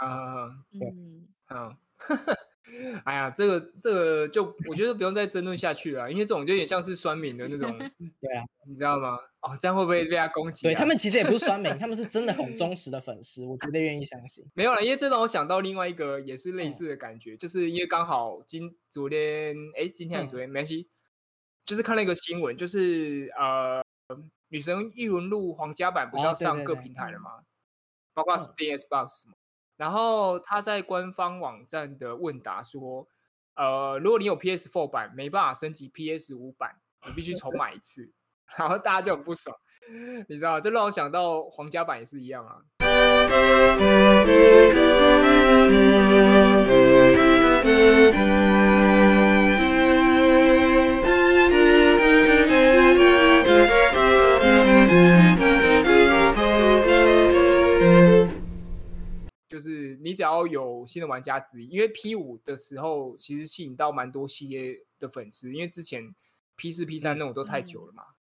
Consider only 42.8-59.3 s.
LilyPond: <<
  \new Staff \with { instrumentName = "violin" } { \time 4/4 \tempo 4 = 124 g''4 e''4 d''4 c''4 | d''4 e''4 d''2 | c''4 e''4 fis''4 g''4~ | g''1~ |
g''4 a''4 ais''4 g''4 | gis''4 g''4 f''4 e''4 | f''8 g''8 gis''4 g''4 f''4 | dis''4 f''8 dis''8 cis''4 c''4 | }
  \new Staff \with { instrumentName = "violin" } { \time 4/4 d''4 c''4 b'4 a'4 | g'1~ | g'2 a'4 b'4~ | b'2 c''2~ |
c''2 ais'2 | c''4 cis''4 c''8 cis''8 c''4~ | c''2 ais'4 gis'8 ais'8 | c''2~ c''8 ais'4 a'8 | }
  \new Staff \with { instrumentName = "viola" } { \time 4/4 g'2. e'8 f'8 | e'8 d'4 c'4 b4. | e'2 c'4 d'4~ | d'2 e'2~ |
e'4 f'2 dis'4~ | dis'8 f'4 e'8 f'8 ais'8 g'4 | c'4 f'8 dis'8 cis'8 dis'8 f'8 g'8 | gis'8 fis'8 f'2. | }
  \new Staff \with { instrumentName = "cello" } { \time 4/4 b4 c'4 g4 a4 | b4 c'4 g2 | c4 c'8 b8 a4 g4~ | g2 c'2~ |
c'4 f'4 d'4 dis'8 d'8 | c'4 ais4 gis8 ais8 c'8 ais8 | gis8 g8 f4 ais8 c'8 cis'4 | gis4 a4 ais4 f4 | }
>>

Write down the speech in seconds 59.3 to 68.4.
就是你只要有新的玩家之一，因为 P 五的时候其实吸引到蛮多系列的粉丝，因为之前 P 四、P 三那种都太久了嘛，